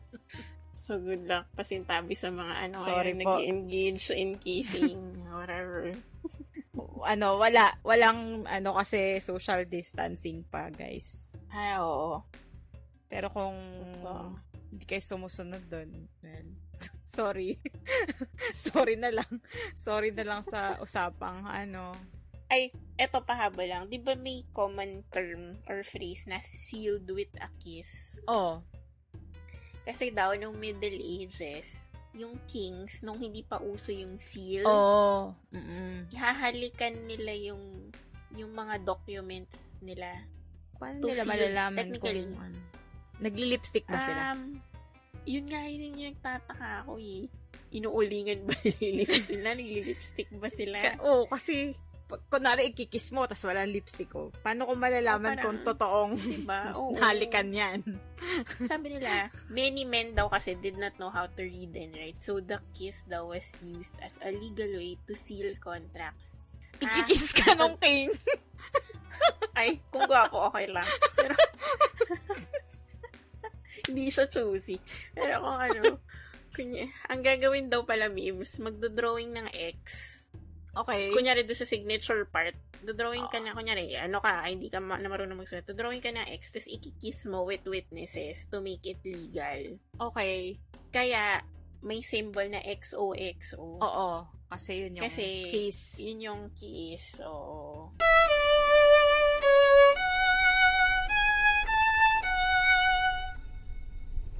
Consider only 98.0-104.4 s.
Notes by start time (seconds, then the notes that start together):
98.00 E5
98.27 D5
99.42 C#5
99.95 F#5
101.08 G#5
101.66 A5
102.22 F#5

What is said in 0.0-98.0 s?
So, good luck pasintabi sa mga ano Sorry po. nag-engage in kissing, whatever. ano, wala, walang, ano kasi, social distancing pa, guys. Ay, oo. Pero kung Totoo. hindi kayo sumusunod doon, well, sorry. sorry na lang. Sorry na lang sa usapang, ano, Ay, eto pahaba lang. Di ba may common term or phrase na sealed with a kiss? oh, Kasi daw, nung Middle Ages, yung kings, nung hindi pa uso yung seal, Oo. Mm-mm. ihahalikan nila yung yung mga documents nila. Paano To nila seal, malalaman technically. kung ano? Nagli-lipstick ba sila? Um, yun nga yun yung nagtataka ako eh. Inuulingan ba lips nila? Nagli-lipstick ba sila? Ka- Oo, kasi pag kunwari ikikis mo tapos walang lipstick ko. Paano ko malalaman Oh, parang- kung totoong diba? Oo. halikan yan? Sabi nila, many men daw kasi did not know how to read and write. So, the kiss daw was used as a legal way to seal contracts. Ah, Ikikis ka nung king. Ay, kung gwapo, okay lang. Pero, hindi siya choosy. Pero kung ano, kunya, ang gagawin daw pala, Mibs, magdodrawing ng X. Okay. Kunyari doon sa signature part, dodrawing ka na, kunyari, ano ka, ay, hindi ka ma- na marunong magsulat, dodrawing ka ng X, tapos ikikiss mo with witnesses to make it legal. Okay. Kaya, may symbol na XOXO. Oo. Kasi yun yung Kasi, kiss. Yun yung kiss. Oo.